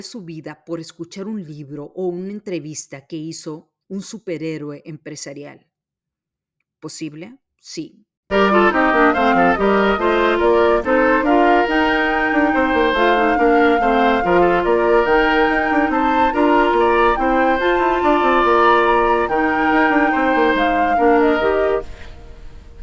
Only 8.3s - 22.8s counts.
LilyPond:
<<
  \new Staff \with { instrumentName = "flute" } { \time 4/4 \tempo 4 = 142 d''4 dis''4 f''4 dis''4~ | dis''4 d''4 c''4 f''4 | g''2. f''4~ | f''2. d''4 |
g''2 a''4 ais''4~ | ais''4 g''4 a''2 | ais''2 g''2~ | g''4 f''4. dis''4. | }
  \new Staff \with { instrumentName = "oboe" } { \time 4/4 ais'8 a'8 g'4 c''8 a'8 ais'4 | c''4 ais'4 a'4 ais'4~ | ais'2 c''2 | ais'4 c''4 ais'8 a'8 ais'4~ |
ais'2 c''4 ais'4 | d''4 c''2 d''4~ | d''2 ais'2 | c''2 ais'2 | }
  \new Staff \with { instrumentName = "clarinet" } { \time 4/4 g'8 f'8 dis'8 d'8 c'4 g'4 | f'2 dis'4 f'4 | dis'2. f'8 dis'8 | d'4 c'4 f'2 |
dis'2. f'4~ | f'4 e'4 f'2~ | f'2 dis'2~ | dis'2 d'4 g'4 | }
  \new Staff \with { instrumentName = "bassoon" } { \time 4/4 g4 c'8 ais8 a8 f8 g4 | a4 ais4 c'4 d'4 | dis'4. d'8 c'8 ais8 a4 | ais4 a4 f4 ais4 |
dis4 dis'8 d'8 c'4 d'4 | ais4 c'4 f'8 e'8 d'8 c'8 | ais2 dis4 dis'8 d'8 | c'8 ais8 gis4 ais4 dis4 | }
>>